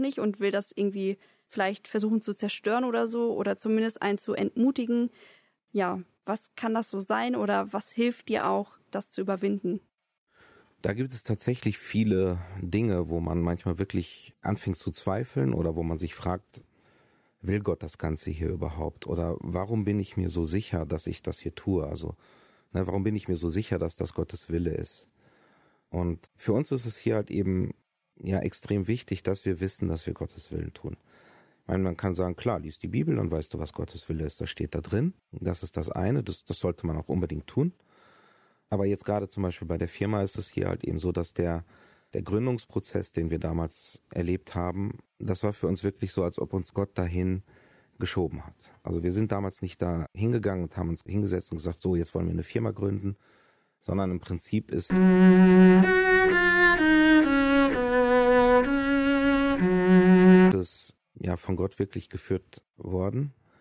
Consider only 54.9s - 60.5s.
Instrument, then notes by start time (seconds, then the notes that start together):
cello
54.90 F#3
55.82 F#4
56.31 F4
56.77 D#4
57.24 C#4
57.74 B3
58.64 C#4
59.59 F#3